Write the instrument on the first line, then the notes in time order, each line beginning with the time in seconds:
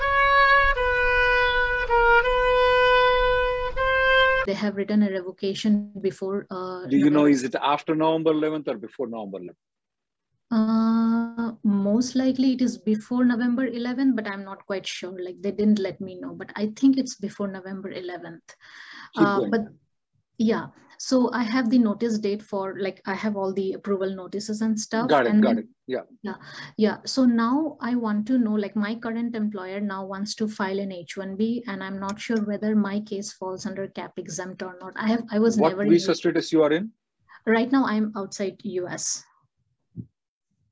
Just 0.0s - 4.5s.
oboe
0.00 C#5
0.76 B4
1.89 A#4
2.23 B4
3.76 C5